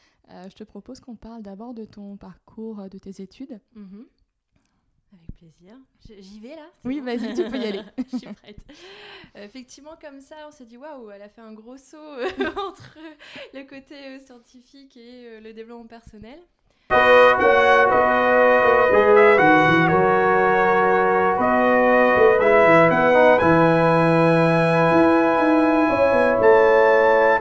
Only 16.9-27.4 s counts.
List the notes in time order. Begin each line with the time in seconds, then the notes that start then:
16.90 B3 F#4 B4 D#5
17.38 A#3 C#5 F#5
17.89 B3 B4 D#5
18.63 A#3
18.91 G#3 G#4
19.15 E5
19.36 D#3 F#4 F#5
19.68 E3
19.87 F#3 A#4 C#5
21.36 B3 B4 D#5
22.16 A3
22.39 G#3 E4 E5
22.64 E3
22.90 B3 F#5
23.13 D#4
23.39 E3 E4 G#5
24.91 E4
25.38 D#4
25.89 C#4 C#5
26.12 B3
26.40 A3 A5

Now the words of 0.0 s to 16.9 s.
je te propose qu'on parle d'abord de ton parcours, de tes études. Mhm. Avec plaisir. J'y vais là Oui, vas-y, tu peux y aller. Je suis prête. Euh, effectivement, comme ça, on s'est dit waouh, elle a fait un gros saut euh, entre le côté euh, scientifique et le développement personnel,